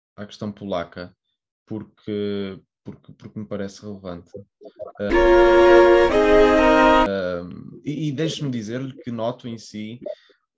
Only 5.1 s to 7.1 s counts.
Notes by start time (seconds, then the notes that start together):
5.10 A#3 F4 A#4 C#5
6.08 C4 D#4 G#4 D#5
6.58 A#4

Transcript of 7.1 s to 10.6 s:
E, e deixe-me dizer-lhe que noto em si